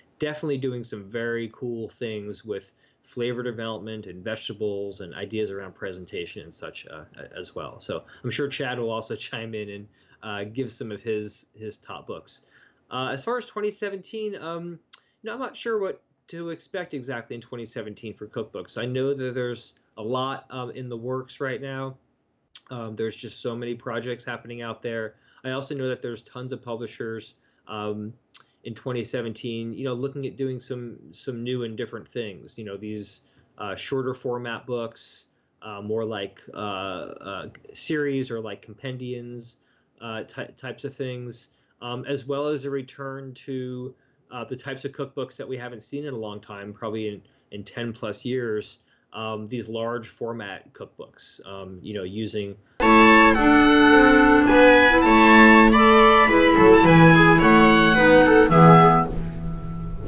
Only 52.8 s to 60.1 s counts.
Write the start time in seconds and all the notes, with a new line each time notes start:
52.80 A3 E4 C#5 A5
53.34 D4 A4 F#5
53.91 C4
54.46 B3 B4 G#5
54.89 E4
55.01 A3 C#5 A5
55.72 A4 D5 B5
56.28 G#3 E4 B4
56.55 F#3 A4
56.73 A5
56.83 E3 B4 G#5
57.14 G#4
57.39 A3 C#5 F#5
57.94 B3 D#4 B4
58.25 A4
58.50 E3 B3 G#4 E5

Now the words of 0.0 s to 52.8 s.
definitely doing some very cool things with flavor development and vegetables and ideas around presentation and such uh, as well. So I'm sure Chad will also chime in and uh, give some of his his top books. Uh, as far as 2017, um, you know, I'm not sure what to expect exactly in 2017 for cookbooks. I know that there's a lot um, in the works right now. Um, there's just so many projects happening out there. I also know that there's tons of publishers um, in 2017, you know, looking at doing some some new and different things. You know, these uh, shorter format books, uh, more like uh, uh series or like compendiums uh, ty- types of things, um, as well as a return to uh, the types of cookbooks that we haven't seen in a long time, probably in in 10 plus years um, these large format cookbooks, um, you know, using